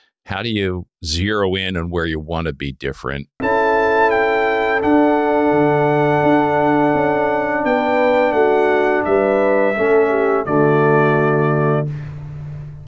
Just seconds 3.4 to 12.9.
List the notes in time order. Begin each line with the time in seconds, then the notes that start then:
3.40 C#4 E4 A4 A5
4.10 G5
4.80 D4 F#5
5.51 D3
6.22 D4
6.94 C#4
7.64 B3 B4 G5
8.32 A3 F#4 F#5
9.04 G3 B4 E5
9.75 A3 C#4 A4
10.09 G4
10.45 D3 A3 F#4 D5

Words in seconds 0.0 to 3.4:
How do you zero in on where you want to be different?